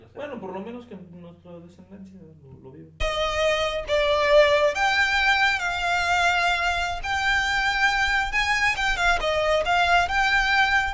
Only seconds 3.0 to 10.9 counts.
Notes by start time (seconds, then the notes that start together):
3.00 D#5
3.88 D5
4.74 G5
5.59 F5
7.03 G5
8.32 G#5
8.76 G5
8.96 F5
9.20 D#5
9.65 F5
10.08 G5